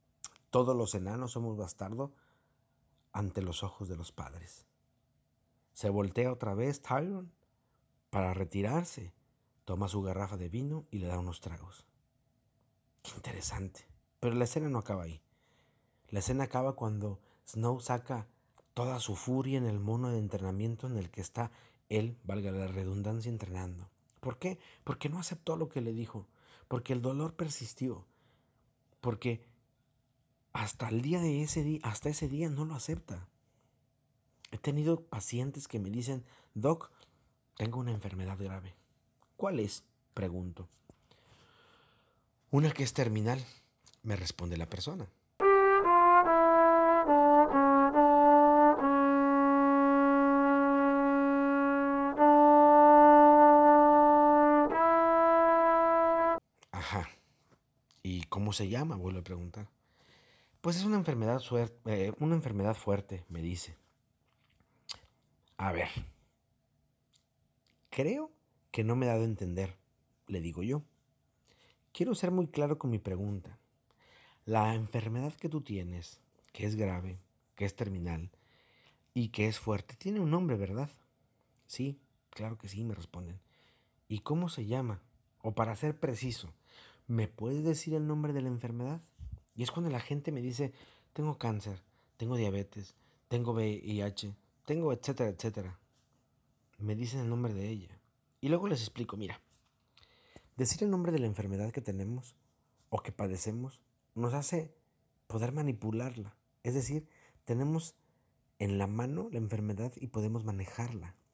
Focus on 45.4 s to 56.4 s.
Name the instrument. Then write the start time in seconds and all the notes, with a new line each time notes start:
trombone
45.40 G4
45.83 F4
46.25 E4
47.06 D4
47.51 C#4
47.92 D4
48.80 C#4
52.16 D4
54.71 E4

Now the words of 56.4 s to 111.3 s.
Ajá, ¿Y cómo se llama? Vuelvo a preguntar. Pues es una enfermedad, eh, una enfermedad fuerte, me dice. A ver. Creo que no me he dado a entender, le digo yo. Quiero ser muy claro con mi pregunta. La enfermedad que tú tienes, que es grave, que es terminal y que es fuerte, tiene un nombre, ¿verdad? Sí, claro que sí, me responden. ¿Y cómo se llama? O para ser preciso, ¿me puedes decir el nombre de la enfermedad? Y es cuando la gente me dice, tengo cáncer, tengo diabetes, tengo VIH, tengo etcétera, etcétera. Me dicen el nombre de ella. Y luego les explico, mira, decir el nombre de la enfermedad que tenemos o que padecemos nos hace poder manipularla. Es decir, tenemos en la mano la enfermedad y podemos manejarla.